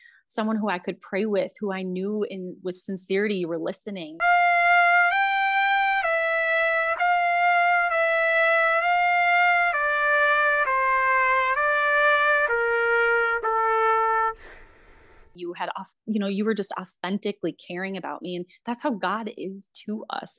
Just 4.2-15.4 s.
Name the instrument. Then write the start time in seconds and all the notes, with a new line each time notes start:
trumpet
4.20 F5
5.11 G5
6.03 E5
6.99 F5
7.90 E5
8.81 F5
9.73 D5
10.65 C5
11.55 D5
12.48 A#4
13.43 A4